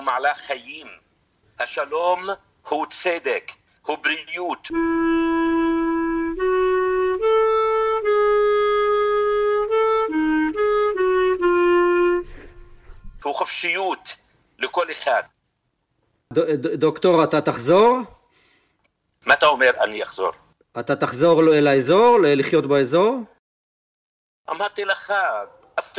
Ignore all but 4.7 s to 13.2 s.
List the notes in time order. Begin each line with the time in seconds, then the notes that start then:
4.70 E4
6.36 F#4
7.18 A4
8.02 G#4
9.68 A4
10.08 D#4
10.54 G#4
10.94 F#4
11.39 F4